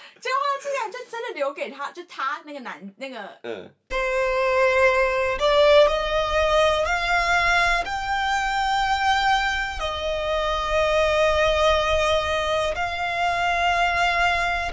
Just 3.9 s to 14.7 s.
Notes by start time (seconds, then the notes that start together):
3.90 C5
5.39 D5
5.87 D#5
6.85 F5
7.85 G5
9.79 D#5
12.75 F5